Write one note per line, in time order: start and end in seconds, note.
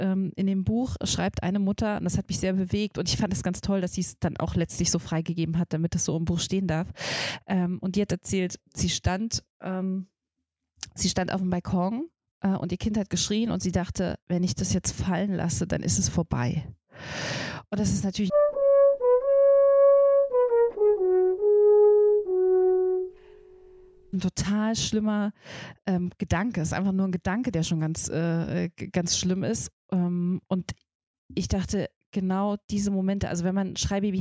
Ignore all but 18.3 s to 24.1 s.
18.30 18.52 D5
18.53 18.97 C#5
19.00 19.21 B4
19.21 20.29 C#5
20.30 20.49 B4
20.49 20.71 A#4
20.76 20.96 G#4
20.96 21.38 F#4
21.38 22.25 G#4
22.25 23.12 F#4